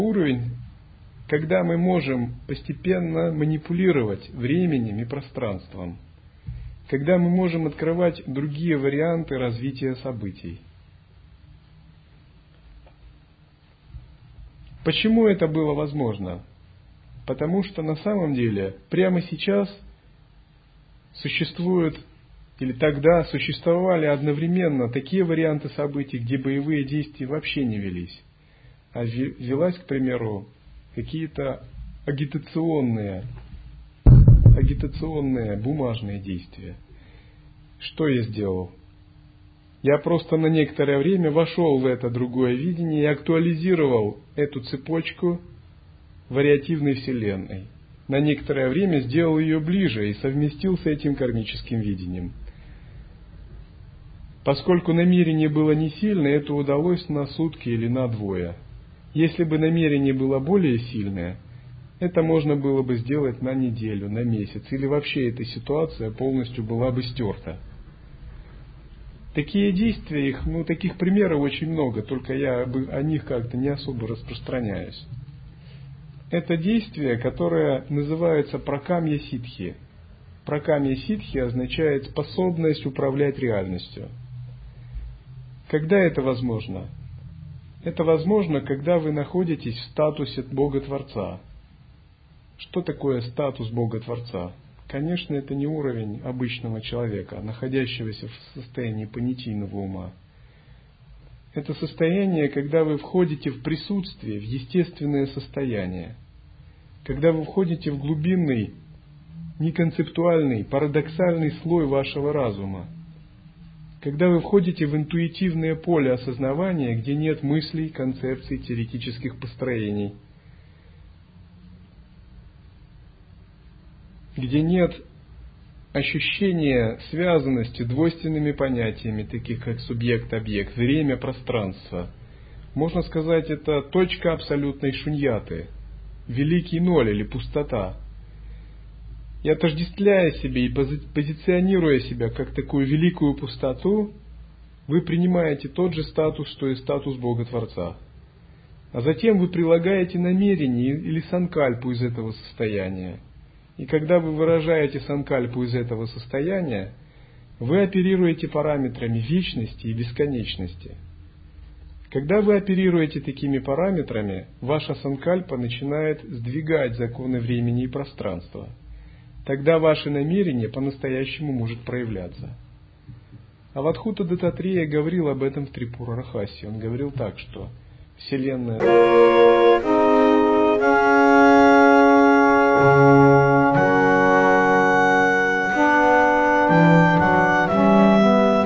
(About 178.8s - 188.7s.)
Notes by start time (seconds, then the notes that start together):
178.80 A#3 F4 A#4 C#5
179.81 C4 D#4 G#4 D#5
180.76 C#4 F5
182.79 C#3
183.74 F#3 A#4 F#5
185.72 B3 D4 B4
186.68 E3 G5
187.19 F#3 F#5
187.67 G3 C#4 E5
188.19 B3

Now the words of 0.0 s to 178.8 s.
уровень, когда мы можем постепенно манипулировать временем и пространством. Когда мы можем открывать другие варианты развития событий. Почему это было возможно? Потому что на самом деле прямо сейчас существуют или тогда существовали одновременно такие варианты событий, где боевые действия вообще не велись, а велась, к примеру, какие-то агитационные, агитационные бумажные действия. Что я сделал? Я просто на некоторое время вошел в это другое видение и актуализировал эту цепочку вариативной Вселенной. На некоторое время сделал ее ближе и совместил с этим кармическим видением. Поскольку намерение было не сильное, это удалось на сутки или на двое. Если бы намерение было более сильное, это можно было бы сделать на неделю, на месяц, или вообще эта ситуация полностью была бы стерта. Такие действия, их, ну, таких примеров очень много, только я о них как-то не особо распространяюсь. Это действие, которое называется пракамья ситхи. Пракамья ситхи означает способность управлять реальностью. Когда это возможно? Это возможно, когда вы находитесь в статусе Бога-Творца. Что такое статус Бога-Творца? Конечно, это не уровень обычного человека, находящегося в состоянии понятийного ума. Это состояние, когда вы входите в присутствие, в естественное состояние. Когда вы входите в глубинный, неконцептуальный, парадоксальный слой вашего разума. Когда вы входите в интуитивное поле осознавания, где нет мыслей, концепций, теоретических построений– где нет ощущения связанности двойственными понятиями, таких как субъект-объект, время, пространство. Можно сказать, это точка абсолютной шуньяты, великий ноль или пустота. И отождествляя себе и позиционируя себя как такую великую пустоту, вы принимаете тот же статус, что и статус Бога-Творца. А затем вы прилагаете намерение или санкальпу из этого состояния– и когда вы выражаете санкальпу из этого состояния, вы оперируете параметрами вечности и бесконечности. Когда вы оперируете такими параметрами, ваша санкальпа начинает сдвигать законы времени и пространства. Тогда ваше намерение по-настоящему может проявляться. А Вадхута Дататрея говорил об этом в Трипура Рахасе. Он говорил так, что Вселенная